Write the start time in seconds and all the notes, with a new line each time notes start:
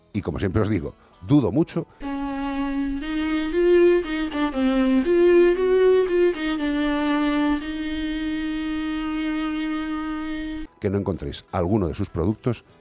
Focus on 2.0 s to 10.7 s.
2.02 C#4
3.01 D#4
3.52 F4
4.04 D#4
4.33 D4
4.52 C4
5.05 F4
5.55 F#4
6.08 F4
6.35 D#4
6.58 D4
7.60 D#4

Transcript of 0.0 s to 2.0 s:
Y como siempre os digo, dudo mucho